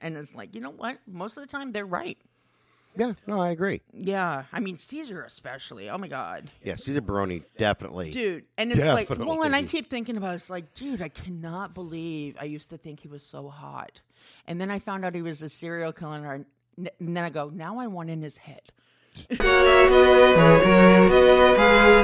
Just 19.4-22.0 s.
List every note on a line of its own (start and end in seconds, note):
19.40 19.88 A#3
19.40 20.36 F#4
19.40 19.90 C#5
19.40 19.64 F#5
19.65 19.88 E5
19.88 20.35 B3
19.88 20.61 B4
19.88 20.38 D#5
20.35 20.58 E3
20.35 20.60 G#4
20.35 21.09 C#5
20.61 21.07 F#3
20.61 21.57 F#4
20.61 21.11 A#4
21.07 21.55 B3
21.07 22.04 B4
21.07 21.57 D#5
21.56 22.03 G#3
21.56 22.04 G#4
21.56 22.04 F5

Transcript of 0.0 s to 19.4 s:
and it's like, you know what? Most of the time they're right. Yeah, no, I agree. Yeah. I mean Caesar especially. Oh my god. Yeah, Caesar Baroni definitely. Dude. And it's like well, and I keep thinking about it, it's like, dude, I cannot believe I used to think he was so hot. And then I found out he was a serial killer and and then I go, now I want in his head.